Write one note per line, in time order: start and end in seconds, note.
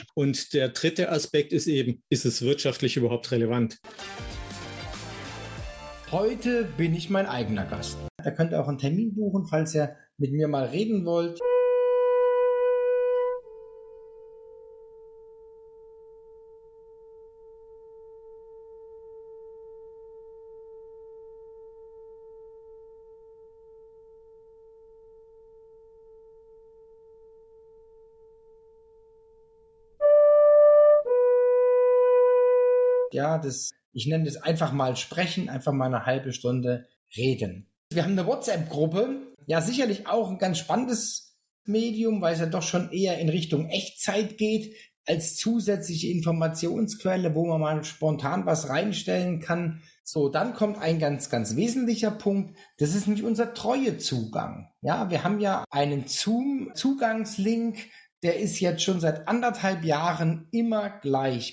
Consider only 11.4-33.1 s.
11.40 13.43 B4
13.43 29.98 A4
30.00 31.03 D5
31.05 33.11 B4